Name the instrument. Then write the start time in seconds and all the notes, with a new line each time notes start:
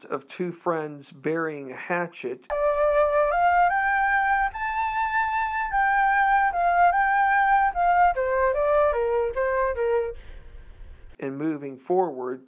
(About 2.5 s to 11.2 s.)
flute
2.50 D5
3.31 F5
3.69 G5
4.53 A5
5.71 G5
6.52 F5
6.91 G5
7.74 F5
8.15 C5
8.53 D5
8.92 A#4
9.35 C5
9.75 A#4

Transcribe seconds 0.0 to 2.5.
of two friends burying a hatchet